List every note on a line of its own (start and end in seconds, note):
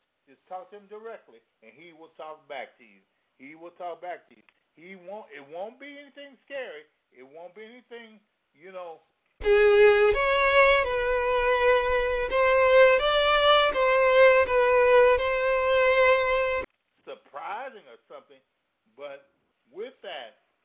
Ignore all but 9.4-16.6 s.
9.43 10.14 G#4
10.14 10.84 C#5
10.84 12.29 B4
12.30 12.99 C5
12.99 13.71 D5
13.73 14.45 C5
14.46 15.18 B4
15.18 16.62 C5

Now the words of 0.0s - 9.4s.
Just talk to him directly, and he will talk back to you. He will talk back to you. He won't. It won't be anything scary. It won't be anything, you know,